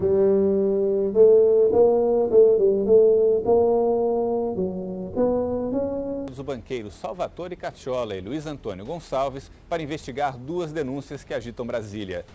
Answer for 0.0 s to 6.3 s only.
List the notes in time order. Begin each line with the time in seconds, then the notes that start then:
0.00 G3
1.13 A3
1.72 A#3
2.31 A3
2.58 G3
2.85 A3
3.45 A#3
4.55 F#3
5.16 B3
5.71 C#4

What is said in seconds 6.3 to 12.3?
dos banqueiros Salvatore Cacciola e Luiz Antônio Gonçalves para investigar duas denúncias que agitam Brasília: